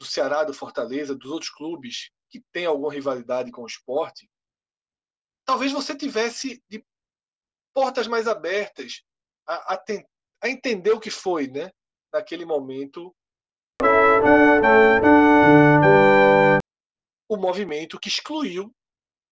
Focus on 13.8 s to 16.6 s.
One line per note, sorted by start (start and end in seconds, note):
13.80 14.20 C#4
13.80 14.20 E4
13.80 15.81 A4
13.80 14.22 E5
14.20 14.60 D4
14.20 14.61 D4
14.20 14.62 F#5
14.61 15.02 A3
14.61 15.01 C#4
14.61 15.02 G5
15.02 16.60 D4
15.02 15.42 D4
15.02 15.81 F#5
15.43 15.82 D3
15.81 16.60 G3
15.81 16.60 B4
15.81 16.60 G5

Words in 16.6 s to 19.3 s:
o movimento que excluiu